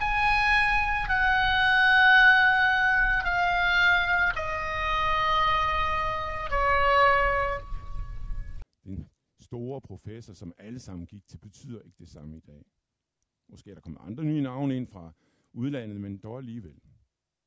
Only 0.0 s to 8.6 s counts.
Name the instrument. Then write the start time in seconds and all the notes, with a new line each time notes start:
oboe
0.00 G#5
1.08 F#5
3.24 F5
4.35 D#5
6.50 C#5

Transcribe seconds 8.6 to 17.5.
Den store professor, som alle sammen gik til, betyder ikke det samme i dag. Måske er der kommet andre nye navne ind fra udlandet, men dog alligevel.